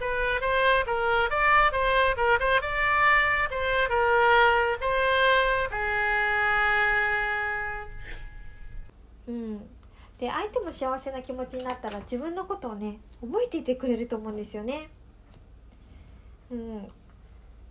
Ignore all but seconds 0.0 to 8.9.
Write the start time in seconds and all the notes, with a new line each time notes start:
0.00 B4
0.41 C5
0.86 A#4
1.30 D5
1.72 C5
2.17 A#4
2.39 C5
2.61 D5
3.50 C5
3.89 A#4
4.81 C5
5.71 G#4